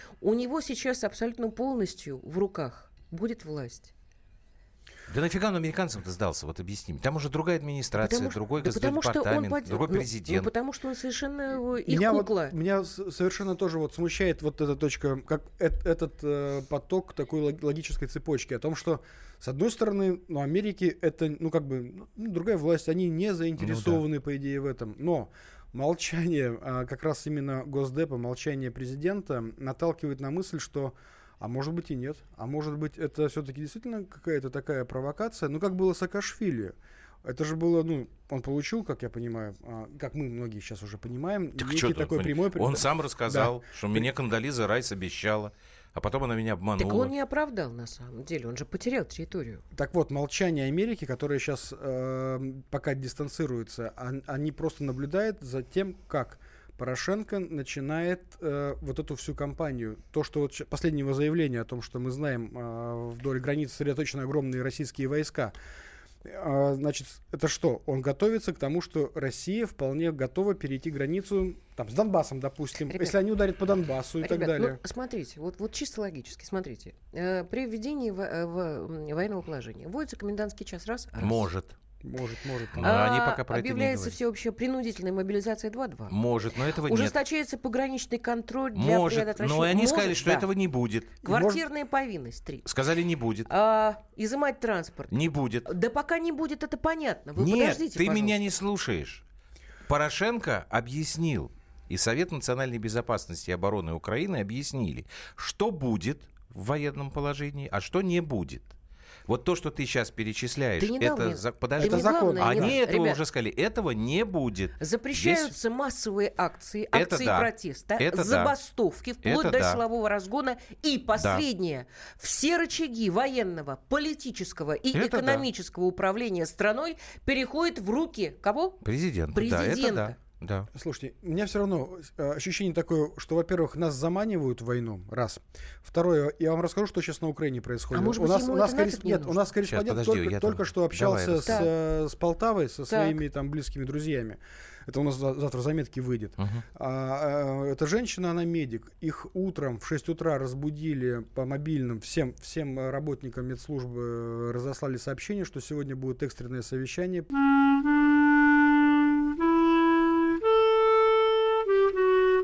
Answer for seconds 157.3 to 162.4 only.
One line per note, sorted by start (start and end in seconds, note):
157.30 157.81 C#4
157.82 159.35 D4
159.36 160.39 E4
160.40 161.65 A4
161.65 161.91 G4
161.92 162.43 F#4